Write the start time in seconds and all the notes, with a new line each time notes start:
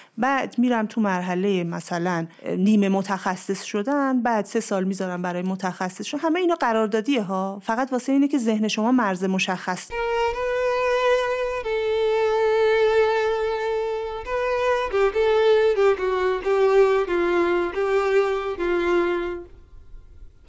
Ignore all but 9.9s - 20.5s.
9.90 A#4
10.33 B4
11.63 A4
14.25 B4
14.91 G4
15.13 A4
15.75 G4
15.98 F#4
16.44 G4
17.07 F4
17.74 G4
18.57 F4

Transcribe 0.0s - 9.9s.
بعد میرم تو مرحله مثلا نیمه متخصص شدن بعد سه سال می‌ذارم برای متخصص شدن. همه اینا قراردادیه ها. فقط واسه اینه که ذهن شما مرز مشخص